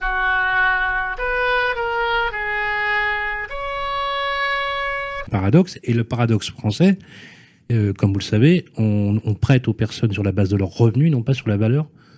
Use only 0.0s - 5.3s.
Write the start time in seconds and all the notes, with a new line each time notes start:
0.00 F#4
1.18 B4
1.75 A#4
2.31 G#4
3.49 C#5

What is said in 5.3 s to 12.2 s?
paradoxe, et le paradoxe français, euh, comme vous le savez, on, on, prête aux personnes sur la base de leurs revenus, non pas sur la valeur